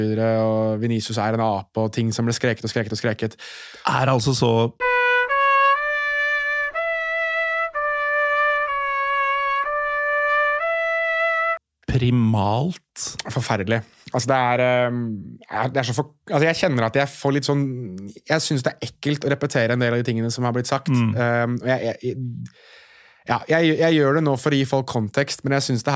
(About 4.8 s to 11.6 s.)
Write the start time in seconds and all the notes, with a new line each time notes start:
4.80 B4
5.28 C#5
5.75 D5
6.74 E5
7.73 D5
8.67 C#5
9.64 D5
10.59 E5